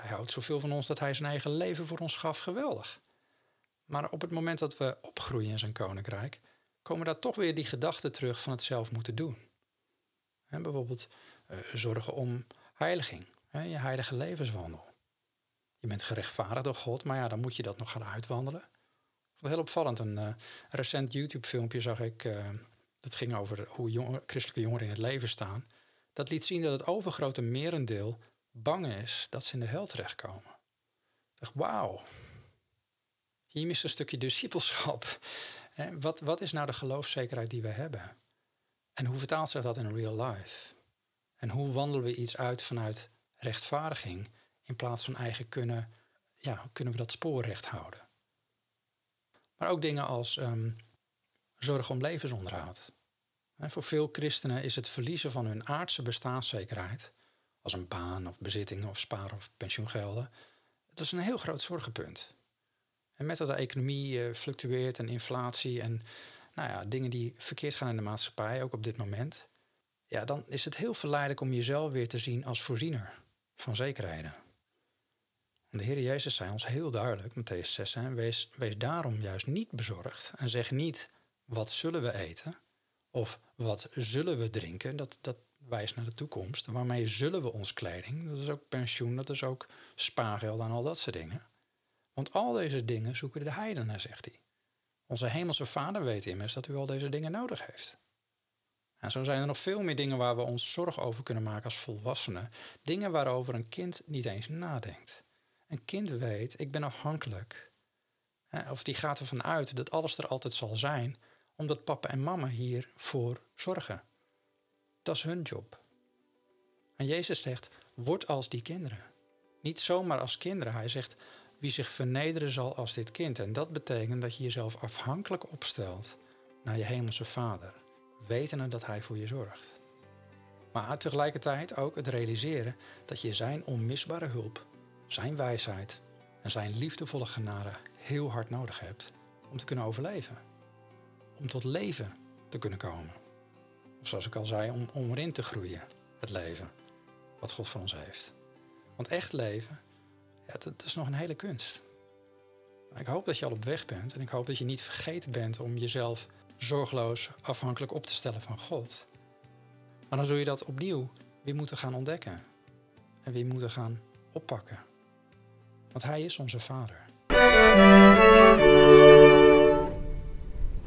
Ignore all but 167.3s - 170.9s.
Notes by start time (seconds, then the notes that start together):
167.30 B3 B4 D5 F#5
167.52 A3
167.73 G3 E5
168.15 A3 A4 C#5
168.39 G4
168.57 D3 F#4 A4 D5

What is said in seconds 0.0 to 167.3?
Hij houdt zoveel van ons dat Hij zijn eigen leven voor ons gaf. Geweldig. Maar op het moment dat we opgroeien in zijn koninkrijk, komen daar toch weer die gedachten terug van het zelf moeten doen. En bijvoorbeeld uh, zorgen om heiliging, hè, je heilige levenswandel. Je bent gerechtvaardigd door God, maar ja, dan moet je dat nog gaan uitwandelen. Heel opvallend. Een uh, recent YouTube-filmpje zag ik. Uh, dat ging over hoe jong, christelijke jongeren in het leven staan. Dat liet zien dat het overgrote merendeel bang is dat ze in de hel terechtkomen. Ik dacht, wauw. Hier mist een stukje discipelschap. Wat, wat is nou de geloofszekerheid die we hebben? En hoe vertaalt zich dat in real life? En hoe wandelen we iets uit vanuit rechtvaardiging in plaats van eigen kunnen, ja, kunnen we dat spoor recht houden? Maar ook dingen als um, zorg om levensonderhoud. voor veel christenen is het verliezen van hun aardse bestaanszekerheid, als een baan of bezittingen of sparen of pensioengelden, dat is een heel groot zorgenpunt. En met dat de economie uh, fluctueert en inflatie en nou ja, dingen die verkeerd gaan in de maatschappij, ook op dit moment, ja, dan is het heel verleidelijk om jezelf weer te zien als voorziener van zekerheden. De Heer Jezus zei ons heel duidelijk, Matthäus 6, hè, wees, daarom juist niet bezorgd en zeg niet wat zullen we eten of wat zullen we drinken. Dat, dat wijst naar de toekomst. Waarmee zullen we ons kleding? Dat is ook pensioen, dat is ook spaargeld en al dat soort dingen. Want al deze dingen zoeken de heidenen, zegt hij. Onze hemelse vader weet immers dat u al deze dingen nodig heeft. En zo zijn er nog veel meer dingen waar we ons zorg over kunnen maken als volwassenen. Dingen waarover een kind niet eens nadenkt. Een kind weet, ik ben afhankelijk. Of die gaat ervan uit dat alles er altijd zal zijn, omdat papa en mama hiervoor zorgen. Dat is hun job. En Jezus zegt, word als die kinderen. Niet zomaar als kinderen. Hij zegt, wie zich vernederen zal als dit kind. En dat betekent dat je jezelf afhankelijk opstelt naar je hemelse vader, wetende dat hij voor je zorgt. Maar tegelijkertijd ook het realiseren dat je zijn onmisbare hulp zijn wijsheid en zijn liefdevolle genade heel hard nodig hebt om te kunnen overleven. Om tot leven te kunnen komen. Of zoals ik al zei, om, om erin te groeien, het leven wat God voor ons heeft. Want echt leven, dat, is nog een hele kunst. Ik hoop dat je al op weg bent en ik hoop dat je niet vergeten bent om jezelf zorgeloos afhankelijk op te stellen van God. Maar dan zul je dat opnieuw weer moeten gaan ontdekken en weer moeten gaan oppakken. Want Hij is onze Vader.